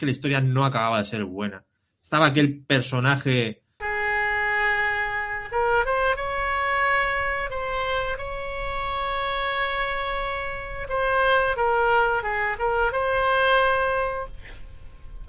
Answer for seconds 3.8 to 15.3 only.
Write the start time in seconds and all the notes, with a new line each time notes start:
3.80 G#4
5.51 A#4
5.85 C5
6.16 C#5
7.50 C5
8.17 C#5
10.88 C5
11.56 A#4
12.22 G#4
12.59 A#4
12.91 C5